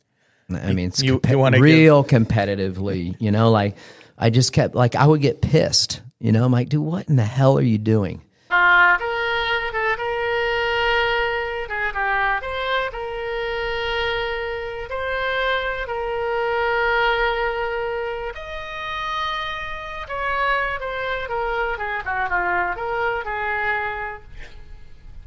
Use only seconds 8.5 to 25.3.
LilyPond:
\new Staff \with { instrumentName = "oboe" } { \time 4/4 \tempo 4 = 122 f'4 ais'4. a'8 ais'4~ | ais'2~ ais'8 gis'8 g'4 | c''4 ais'2.~ | ais'4 c''2 ais'4~ |
ais'1 | dis''2.~ dis''8 cis''8~ | cis''4 c''4 ais'4 gis'8 fis'8 | f'4 ais'4 gis'2 | }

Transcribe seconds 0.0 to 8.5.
I mean, it's You- compe- you real competitively. You know, like I just kept like I would get pissed. You know, I'm like, dude, what in the hell are you doing?